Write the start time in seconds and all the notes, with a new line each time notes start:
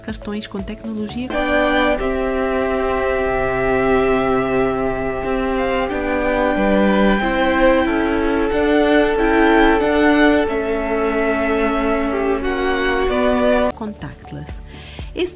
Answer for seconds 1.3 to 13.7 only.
1.30 B3 D4 D5 G5
1.97 C4 G4 E5
3.26 C3
5.24 C4
5.56 F5
5.89 B3 D4 G5
6.55 G3 B4
7.20 C4 E4 C5
7.85 C#4 A4
8.50 D4 F#5
9.15 C#4 E4 G5
9.79 D4 F#5
10.47 A3 C#4 E5
12.10 G4
12.41 A#3 F#4 F#5
13.07 B3 D5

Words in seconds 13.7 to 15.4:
contactless. Essa